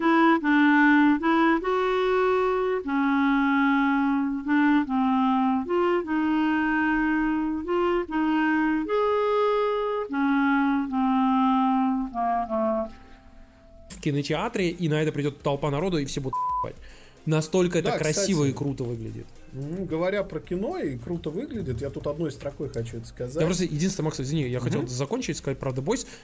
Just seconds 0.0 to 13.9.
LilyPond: \new Staff \with { instrumentName = "clarinet" } { \time 4/4 \tempo 4 = 149 e'4 d'2 e'4 | fis'2. cis'4~ | cis'2. d'4 | c'2 f'4 dis'4~ |
dis'2. f'4 | dis'2 gis'2~ | gis'4 cis'2 c'4~ | c'2 ais4 a4 | }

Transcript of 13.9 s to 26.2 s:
в кинотеатре, и на это придет толпа народу, и все будут Настолько да, это красиво кстати, и круто выглядит. Ну, говоря про кино и круто выглядит, я тут одной строкой хочу это сказать. Я просто единственное, Макс, извини, я угу. хотел закончить, сказать про The Boys.